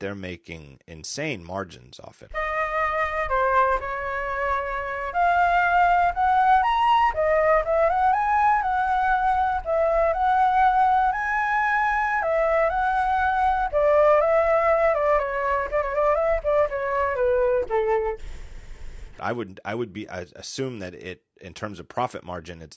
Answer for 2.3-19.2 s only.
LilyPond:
\new Staff \with { instrumentName = "flute" } { \time 4/4 \tempo 4 = 121 dis''2 c''4 cis''4~ | cis''4.~ cis''16 f''2 fis''16~ | fis''8. ais''4 dis''4 e''8 fis''8 gis''16~ | gis''8. fis''2 e''4 fis''16~ |
fis''4.~ fis''16 gis''2~ gis''16 | e''4 fis''2 d''4 | e''4. d''8 cis''4 d''16 cis''16 d''8 | e''8 d''8 cis''4 b'4 a'4 | }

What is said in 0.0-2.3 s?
they're making insane margins off it.